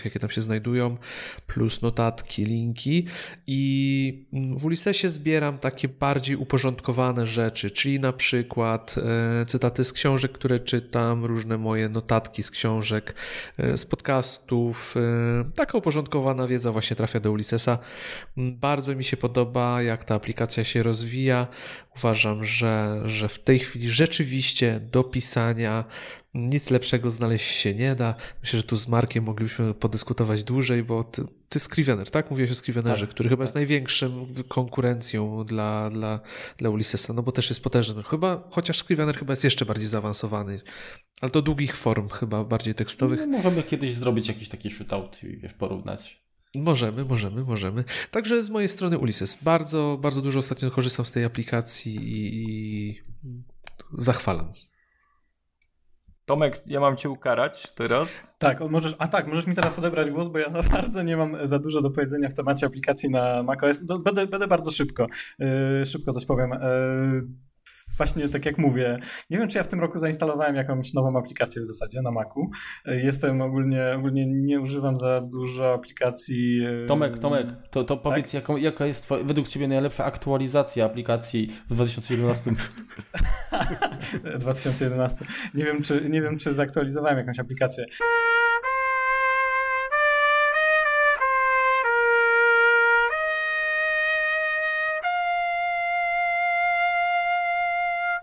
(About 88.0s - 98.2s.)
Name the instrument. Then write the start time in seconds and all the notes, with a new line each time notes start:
trumpet
88.00 A#4
88.63 C5
89.91 D5
90.53 D#5
90.84 D5
91.20 C5
91.84 A#4
93.09 D#5
95.02 F5